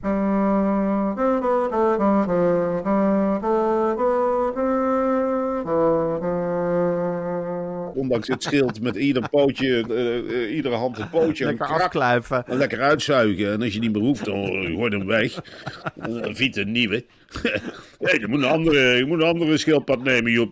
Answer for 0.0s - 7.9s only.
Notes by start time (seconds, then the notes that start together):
0.03 G3
1.16 C4
1.40 B3
1.70 A3
1.98 G3
2.26 F3
2.83 G3
3.41 A3
3.95 B3
4.54 C4
5.64 E3
6.20 F3